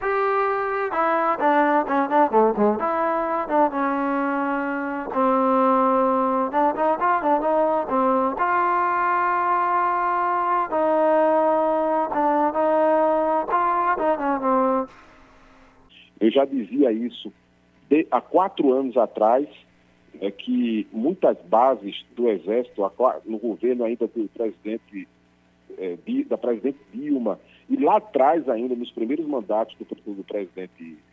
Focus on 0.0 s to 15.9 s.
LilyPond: \new Staff \with { instrumentName = "trombone" } { \time 4/4 \tempo 4 = 129 g'2 e'4 d'4 | cis'8 d'8 a8 gis8 e'4. d'8 | cis'2. c'4~ | c'2 d'8 dis'8 f'8 d'8 |
dis'4 c'4 f'2~ | f'2. dis'4~ | dis'2 d'4 dis'4~ | dis'4 f'4 dis'8 cis'8 c'4 | }